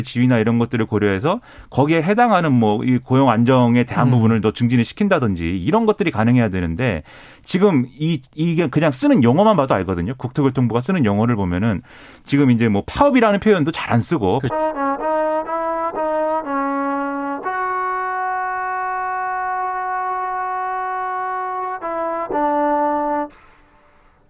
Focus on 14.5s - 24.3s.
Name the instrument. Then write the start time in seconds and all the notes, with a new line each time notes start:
trombone
14.50 D#4
14.74 C#4
14.99 D#4
15.45 E4
15.95 D#4
16.44 C#4
17.44 F#4
21.81 E4
22.32 D4